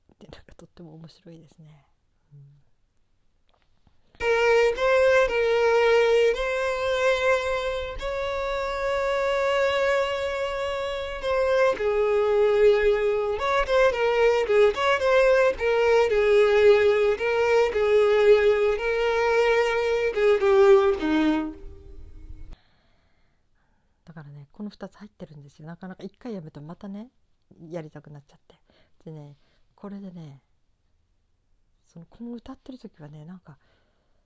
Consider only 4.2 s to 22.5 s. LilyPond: \new Staff \with { instrumentName = "violin" } { \time 4/4 \tempo 4 = 111 ais'4 c''4 ais'2 | c''2. cis''4~ | cis''1~ | cis''4 c''4 gis'2~ |
gis'4 cis''8 c''8 ais'4 gis'8 cis''8 | c''4 ais'4 gis'2 | ais'4 gis'2 ais'4~ | ais'4. gis'8 g'4 dis'4 | }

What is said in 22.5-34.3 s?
だからねこの2つ入ってるんですよ。なかなか1回やめてもまたね やりたくなっちゃって。でねこれでねそのこの歌ってる時はねなんか